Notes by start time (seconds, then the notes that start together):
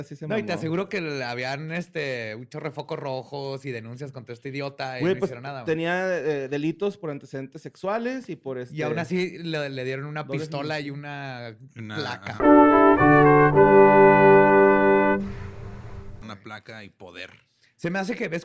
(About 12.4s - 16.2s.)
12.40 D4 F#4 A4
12.69 E4 G4
12.96 D3 F#4 A4 D5
13.24 C5
13.53 G3 D4 G4 B4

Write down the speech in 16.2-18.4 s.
una placa y poder. Se me hace que ves